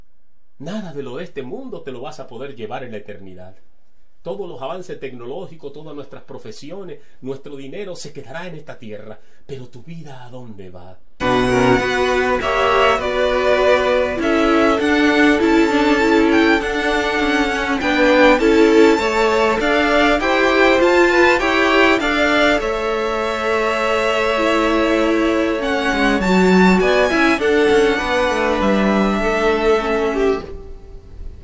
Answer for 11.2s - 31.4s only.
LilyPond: <<
  \new Staff \with { instrumentName = "violin" } { \time 4/4 \tempo 4 = 100 fis''2 e''4 d''4~ | d''4 e''4 fis''4 a''4~ | a''8 g''8 fis''2 g''4 | a''2 f''4 g''4 |
a''4 g''4 f''4 e''4~ | e''1 | fis''4 a''4 gis''4 fis''4~ | fis''4 e''2. | }
  \new Staff \with { instrumentName = "violin" } { \time 4/4 b'8 ais'8 b'4 cis''4 b'4~ | b'4 a'2.~ | a'2. b'4 | a'4 cis''4 d''4 c''4~ |
c''8 b'8 cis''4 d''4 cis''4~ | cis''1~ | cis''2 d''8 e''8 a'4 | b'2 a'4. g'8 | }
  \new Staff \with { instrumentName = "viola" } { \time 4/4 d'8 cis'8 fis'4 g'4 fis'4~ | fis'4 e'4 d'4 e'8 d'8 | e'4 d'4. cis'8 d'4 | e'4 a'2 g'4 |
f'4 g'4 a'2~ | a'2 e'2 | cis'4 fis'4. e'8 d'4~ | d'2. cis'4 | }
  \new Staff \with { instrumentName = "cello" } { \time 4/4 b,4 b4 ais4 b4~ | b4 cis'4 d'4 cis'4~ | cis'4 d'4 cis'4 b4 | cis'4 a4 d'4 e'4 |
f'4 e'4 d'4 a4~ | a1~ | a8 gis8 fis4 b8 cis'8 d'8 cis'8 | b8 a8 g4 a2 | }
>>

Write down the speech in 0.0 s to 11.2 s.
Nada de lo de este mundo te lo vas a poder llevar en la eternidad. Todos los avances tecnológicos, todas nuestras profesiones, nuestro dinero se quedará en esta tierra. Pero tu vida a dónde va?